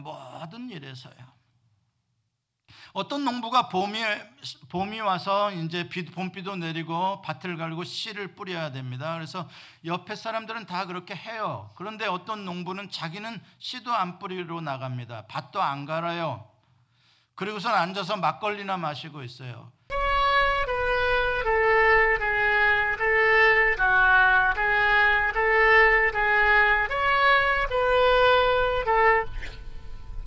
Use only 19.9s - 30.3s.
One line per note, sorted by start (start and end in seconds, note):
19.90 20.67 C#5
20.67 21.44 B4
21.44 22.19 A4
22.19 22.97 G#4
22.99 23.76 A4
23.77 24.55 F#4
24.55 25.33 G#4
25.34 26.12 A4
26.13 26.89 G#4
26.89 27.67 C#5
27.70 28.85 B4
28.85 29.24 A4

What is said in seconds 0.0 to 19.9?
모든 일에서요. 어떤 농부가 봄이, 봄이 와서 이제 비, 봄비도 내리고 밭을 갈고 씨를 뿌려야 됩니다. 그래서 옆에 사람들은 다 그렇게 해요. 그런데 어떤 농부는 자기는 씨도 안 뿌리러 나갑니다. 밭도 안 갈아요. 그리고선 앉아서 막걸리나 마시고 있어요.